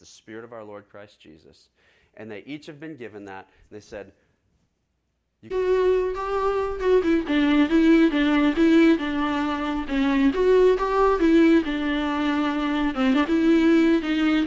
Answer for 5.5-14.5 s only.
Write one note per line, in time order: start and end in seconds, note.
5.50 6.15 F#4
6.15 6.80 G4
6.80 7.01 F#4
7.02 7.24 E4
7.27 7.69 D4
7.69 8.10 E4
8.10 8.54 D4
8.56 8.97 E4
8.97 9.85 D4
9.88 10.31 C#4
10.33 10.77 F#4
10.78 11.19 G4
11.19 11.63 E4
11.65 12.94 D4
12.94 13.14 C4
13.14 13.25 D4
13.27 14.01 E4
14.01 14.45 D#4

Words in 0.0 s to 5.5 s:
Spirit of our Lord Christ Jesus. And they each have been given that. And they said, You